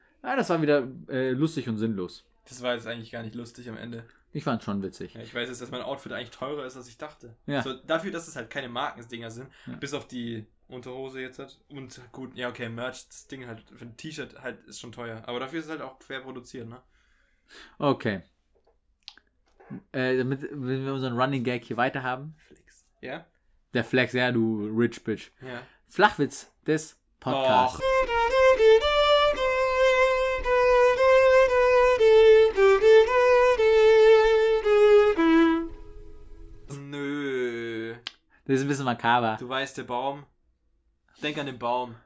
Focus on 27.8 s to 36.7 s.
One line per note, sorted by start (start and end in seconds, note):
27.80 28.06 C5
28.06 28.30 A#4
28.30 28.57 C5
28.58 28.81 A4
28.81 29.33 D5
29.36 30.41 C5
30.44 30.96 B4
30.96 31.48 C5
31.48 31.98 B4
31.98 32.51 A4
32.55 32.81 G4
32.81 33.07 A4
33.07 33.57 B4
33.57 34.62 A4
34.63 35.16 G#4
35.16 35.69 E4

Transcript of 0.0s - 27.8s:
Ja, das war wieder äh, lustig und sinnlos. Das war jetzt eigentlich gar nicht lustig am Ende. Ich fand schon witzig. Ja, ich weiß jetzt, dass mein Outfit eigentlich teurer ist, als ich dachte. Ja. So, dafür, dass es halt keine Markendinger sind, Ja. bis auf die Unterhose jetzt hat. Und gut, ja, okay, Merch, das Ding halt, für ein T-Shirt halt ist schon teuer. Aber dafür ist es halt auch fair produziert, ne? Okay. Äh, damit wenn wir unseren Running Gag hier weiter haben. Flix. Ja? Der Flex, ja, du Rich Bitch. Ja. Flachwitz des Podcasts.